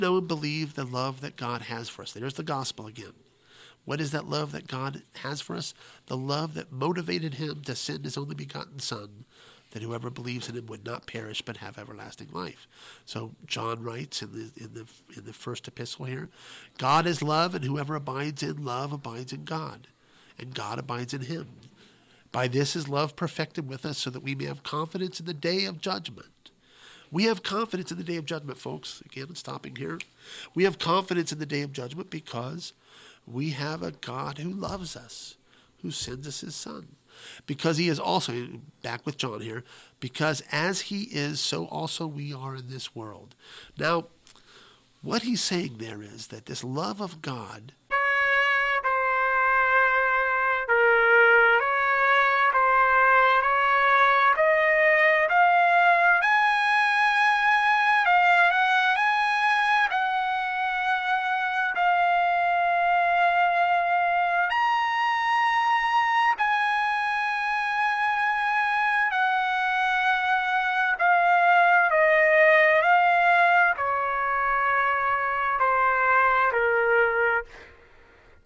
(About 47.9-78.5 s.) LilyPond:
\new Staff \with { instrumentName = "trumpet" } { \time 4/4 \tempo 4 = 65 cis''4 c''2 ais'4 | cis''4 c''4 cis''4 dis''4 | f''4 gis''2 f''8 fis''8 | gis''4 fis''2 f''4~ |
f''2 ais''2 | gis''2. fis''4~ | fis''4 f''4 dis''4 f''4 | cis''2 c''4 ais'4 | }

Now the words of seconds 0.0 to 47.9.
know and believe the love that God has for us. There's the gospel again. What is that love that God has for us? The love that motivated him to send his only begotten Son, that whoever believes in him would not perish but have everlasting life. So John writes in the in the in the first epistle here, God is love, and whoever abides in love abides in God, and God abides in him. By this is love perfected with us, so that we may have confidence in the day of judgment. We have confidence in the day of judgment, folks. Again, stopping here. We have confidence in the day of judgment because we have a God who loves us, who sends us his Son. Because he is also, back with John here, because as he is, so also we are in this world. Now, what he's saying there is that this love of God